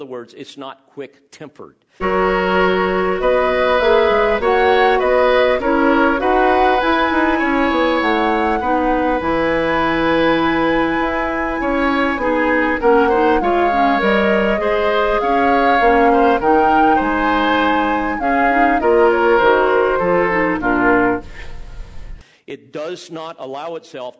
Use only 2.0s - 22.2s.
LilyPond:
<<
  \new Staff \with { instrumentName = "flute" } { \time 4/4 \tempo 4 = 100 cis''2 dis''4 e''4 | fis''4 dis''4 cis''4 fis''4 | gis''2 fis''2 | gis''1~ |
gis''2 fis''4 f''4 | dis''2 f''2 | g''4 gis''2 f''4 | dis''8 cis''8 c''2 ais'4 | }
  \new Staff \with { instrumentName = "oboe" } { \time 4/4 ais'2 b'2 | cis''4 b'4 ais'4 b'4~ | b'4 cis''2 b'4~ | b'1 |
cis''4 gis'4 ais'8 c''8 cis''4~ | cis''4 c''4 cis''4. c''8 | ais'4 c''2 gis'4 | ais'2 a'4 f'4 | }
  \new Staff \with { instrumentName = "clarinet" } { \time 4/4 fis'2. gis'4 | fis'2 e'4 fis'4 | e'2. dis'4 | e'1~ |
e'4 dis'4 cis'8 dis'8 f'8 cis'8 | ais'4 gis'2 cis'4 | dis'2. cis'8 dis'8 | f'4 fis'4 f'8 dis'8 d'4 | }
  \new Staff \with { instrumentName = "bassoon" } { \time 4/4 fis2 b4 ais8 gis8 | ais4 b4 cis'4 dis'4 | e'8 dis'8 cis'8 b8 a4 b4 | e2. e'4 |
cis'4 b4 ais4 gis4 | g4 gis4 cis'4 ais4 | dis4 gis2 cis'4 | ais4 dis4 f4 ais,4 | }
>>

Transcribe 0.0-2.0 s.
words, it's not quick tempered.